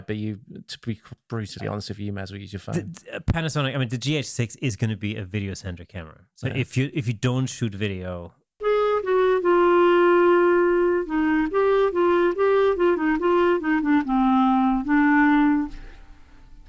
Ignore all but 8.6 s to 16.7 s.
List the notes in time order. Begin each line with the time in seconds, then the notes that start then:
8.60 G#4
9.02 F#4
9.41 F4
11.05 D#4
11.51 G4
11.92 F4
12.35 G4
12.76 F4
12.96 D#4
13.19 F4
13.60 D#4
13.81 D4
14.05 C4
14.84 D4